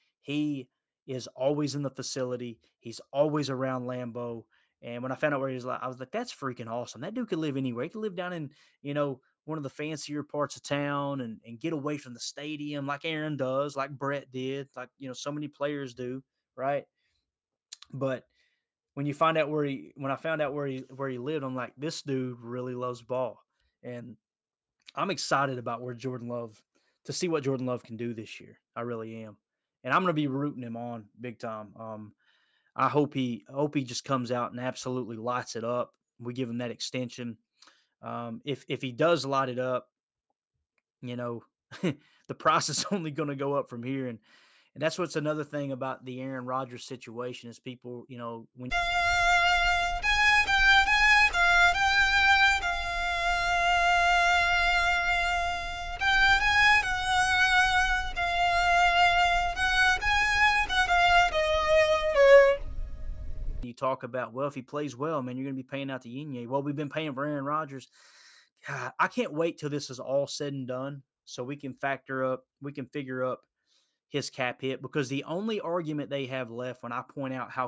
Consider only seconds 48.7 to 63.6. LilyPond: \new Staff \with { instrumentName = "violin" } { \time 4/4 \tempo 4 = 138 f''2. gis''4 | g''4 gis''4 f''4 g''4~ | g''4 f''2.~ | f''1~ |
f''8. g''4 gis''4 fis''4~ fis''16~ | fis''4.~ fis''16 f''2~ f''16~ | f''4 fis''4 gis''4. fis''8 | f''4 dis''2 cis''4 | }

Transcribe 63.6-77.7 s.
you talk about, well, if he plays well, man, you're going to be paying out the yin Well, we've been paying for Aaron Rodgers. God, I can't wait till this is all said and done so we can factor up, we can figure up his cap hit because the only argument they have left when I point out how